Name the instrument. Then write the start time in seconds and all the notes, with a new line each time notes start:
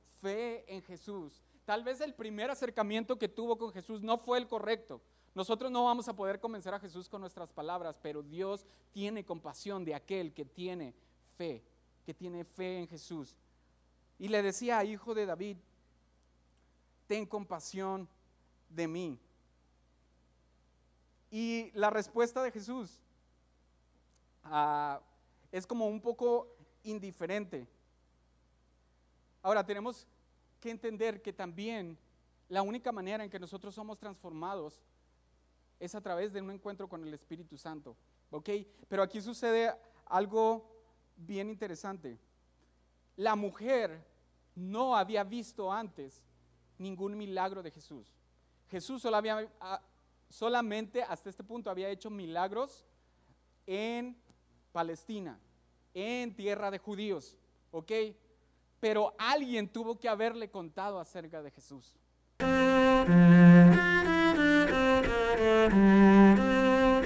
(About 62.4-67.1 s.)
cello
62.40 C4
63.06 F3
63.74 F4
64.05 E4
64.35 D4
64.70 C4
65.06 A#3
65.37 A3
65.71 G3
66.37 C4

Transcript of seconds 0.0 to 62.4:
fe en Jesús. Tal vez el primer acercamiento que tuvo con Jesús no fue el correcto. Nosotros no vamos a poder convencer a Jesús con nuestras palabras, pero Dios tiene compasión de aquel que tiene fe, que tiene fe en Jesús. Y le decía, hijo de David, ten compasión de mí. Y la respuesta de Jesús ah, es como un poco indiferente. Ahora tenemos que entender que también la única manera en que nosotros somos transformados es a través de un encuentro con el Espíritu Santo. ¿Ok? Pero aquí sucede algo bien interesante. La mujer no había visto antes ningún milagro de Jesús. Jesús ah, solamente hasta este punto había hecho milagros en Palestina, en tierra de judíos. ¿Ok? pero alguien tuvo que haberle contado acerca de Jesús.